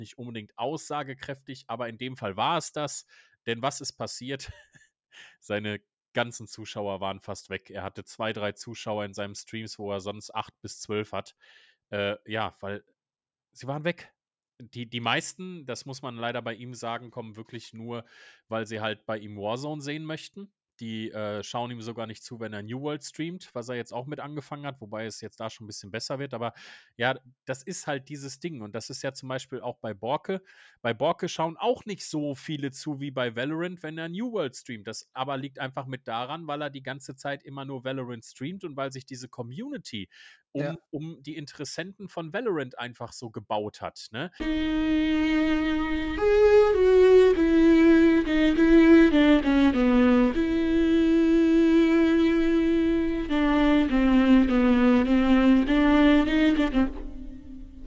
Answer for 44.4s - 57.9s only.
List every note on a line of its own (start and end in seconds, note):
44.40 46.17 D#4
46.17 46.74 G#4
46.74 47.33 F#4
47.36 48.25 E4
48.25 48.55 D#4
48.56 49.11 E4
49.11 49.41 D4
49.43 49.73 C#4
49.73 50.32 B3
50.34 53.29 E4
53.29 53.88 D4
53.89 54.48 C4
54.48 55.05 B3
55.05 55.65 C4
55.67 56.26 D4
56.26 56.56 D#4
56.56 56.71 D4
56.71 56.86 C4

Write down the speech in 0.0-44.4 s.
nicht unbedingt aussagekräftig, aber in dem Fall war es das. Denn was ist passiert? Seine ganzen Zuschauer waren fast weg. Er hatte zwei, drei Zuschauer in seinen Streams, wo er sonst acht bis zwölf hat. Äh, ja, weil sie waren weg. Die, die meisten, das muss man leider bei ihm sagen, kommen wirklich nur, weil sie halt bei ihm Warzone sehen möchten. Die äh, schauen ihm sogar nicht zu, wenn er New World streamt, was er jetzt auch mit angefangen hat, wobei es jetzt da schon ein bisschen besser wird. Aber ja, das ist halt dieses Ding. Und das ist ja zum Beispiel auch bei Borke. Bei Borke schauen auch nicht so viele zu wie bei Valorant, wenn er New World streamt. Das aber liegt einfach mit daran, weil er die ganze Zeit immer nur Valorant streamt und weil sich diese Community um, ja. um die Interessenten von Valorant einfach so gebaut hat. Ne?